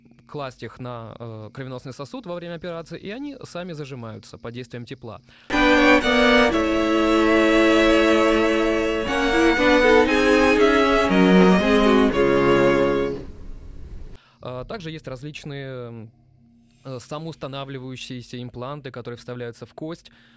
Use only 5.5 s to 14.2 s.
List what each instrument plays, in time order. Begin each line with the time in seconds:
5.50 cello B3, viola D4, violin B4 G5
5.76 violin C#5
6.00 cello A#3, viola B3, violin D5 F#5
6.49 cello A3, viola E4, violin C#5 E5
9.05 cello A#3, viola C#4, violin F#5
9.32 viola E4
9.57 cello B3, viola D4, violin B4
9.82 viola D#4, violin A4
10.06 cello C4, violin G#4 G#5
10.57 cello C#4, violin E5
10.83 viola C#4
11.08 cello F#3, violin A#4 D#5
11.35 viola C4
11.49 viola A#3
11.59 cello G#3, viola C4, violin G#4
11.85 violin F#4
12.12 cello C#3, viola G#3, violin F4 C#5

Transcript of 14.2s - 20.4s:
Э, также есть различные самоустанавливающиеся импланты, которые вставляются в кость,